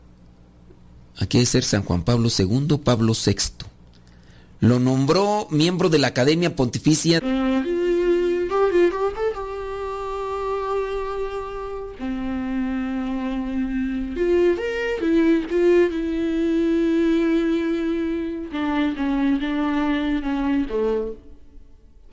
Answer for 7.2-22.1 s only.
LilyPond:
\new Staff \with { instrumentName = "viola" } { \time 4/4 \tempo 4 = 138 c'4 f'2 g'8 f'8 | g'8 a'8 g'2.~ | g'2. c'4~ | c'1 |
f'4 ais'4 e'4 f'4 | e'1~ | e'2 d'4 cis'4 | d'2 cis'4 a4 | }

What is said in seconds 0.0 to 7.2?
Aquí debe ser San Juan Pablo II, Pablo VI. Lo nombró miembro de la Academia Pontificia